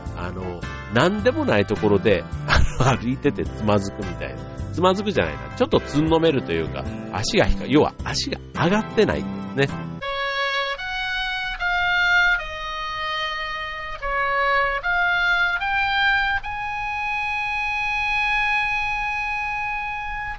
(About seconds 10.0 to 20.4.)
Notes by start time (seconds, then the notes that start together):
10.01 C#5
10.77 F#5
11.59 F5
12.38 D#5
14.01 C#5
14.82 F5
15.60 G5
16.43 G#5